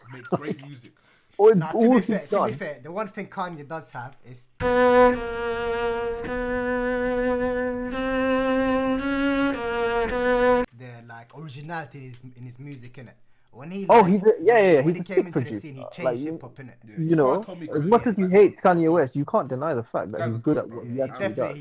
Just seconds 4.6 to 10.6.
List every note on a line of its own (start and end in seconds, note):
4.61 5.14 B3
5.14 6.24 A#3
6.27 7.92 B3
7.92 8.99 C4
8.99 9.54 C#4
9.54 10.09 A#3
10.10 10.65 B3